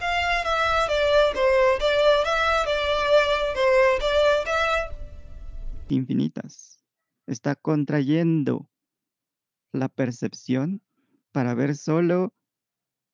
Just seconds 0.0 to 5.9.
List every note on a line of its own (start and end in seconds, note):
0.00 0.44 F5
0.44 0.88 E5
0.88 1.32 D5
1.35 1.79 C5
1.80 2.24 D5
2.24 2.65 E5
2.65 3.54 D5
3.54 3.99 C5
4.00 4.44 D5
4.45 4.90 E5